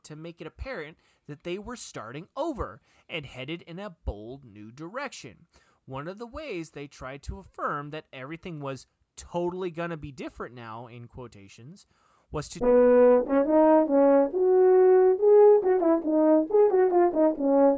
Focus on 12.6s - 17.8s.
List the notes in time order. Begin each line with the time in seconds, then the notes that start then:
12.61 B3
13.26 C#4
13.45 D#4
13.86 C#4
14.33 F#4
15.19 G#4
15.62 F#4
15.80 E4
16.04 D#4
16.50 G#4
16.70 F#4
16.90 F4
17.13 D#4
17.37 C#4